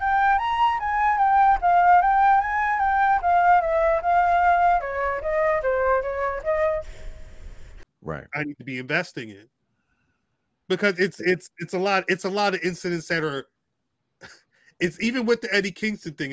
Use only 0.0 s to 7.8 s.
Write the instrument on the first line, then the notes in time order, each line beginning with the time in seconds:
flute
0.00 G5
0.38 A#5
0.79 G#5
1.17 G5
1.61 F5
2.01 G5
2.40 G#5
2.79 G5
3.22 F5
3.61 E5
4.01 F5
4.80 C#5
5.21 D#5
5.62 C5
6.01 C#5
6.43 D#5